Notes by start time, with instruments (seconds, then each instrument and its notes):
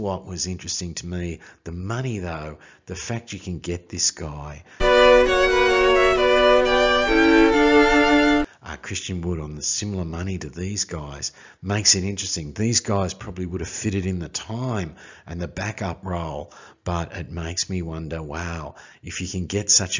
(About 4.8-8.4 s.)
4.80 cello B3, viola F#4, violin B4 D5
5.25 cello A#3, violin C#5 F#5
5.49 violin B4
5.69 violin C#5
5.94 violin E5
6.15 cello B3, violin B4 D5
6.64 violin D5 G5
7.07 cello C#4, viola E4, violin A4
7.51 viola D4, cello D4, violin F5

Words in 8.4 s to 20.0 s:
uh, Christian Wood, on the similar money to these guys, makes it interesting. These guys probably would have fitted in the time and the backup role, but it makes me wonder wow, if you can get such